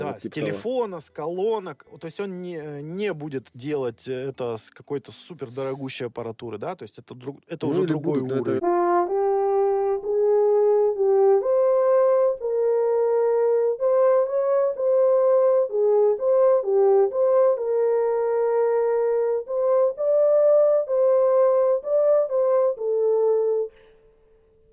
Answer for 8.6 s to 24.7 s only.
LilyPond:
\new Staff \with { instrumentName = "horn" } { \time 4/4 \tempo 4 = 127 f'4 g'2 gis'4~ | gis'4 g'4 c''2 | ais'2. c''4 | cis''4 c''2 gis'4 |
c''4 g'4 c''4 ais'4~ | ais'2. c''4 | d''2 c''2 | d''4 c''4 a'2 | }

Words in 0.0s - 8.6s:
да, вот с типа того. телефона, с колонок, то есть он не, не будет делать это с какой-то супер дорогущей аппаратуры, да, то есть это, друг, это Ну, уже или другой будут, уровень.